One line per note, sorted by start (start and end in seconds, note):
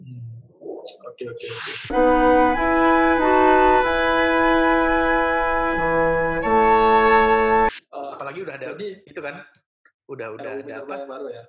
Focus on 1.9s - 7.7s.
1.90 2.55 B3
1.90 2.55 D#4
1.90 6.41 B4
1.90 2.54 F#5
2.54 3.19 E4
2.54 3.17 E4
2.54 3.18 G#5
3.17 3.82 D#4
3.17 3.84 F#4
3.17 3.84 A5
3.82 5.76 E4
3.82 7.69 E4
3.82 6.42 G#5
5.77 6.41 E3
6.41 7.69 A3
6.41 7.69 C#5
6.41 7.69 A5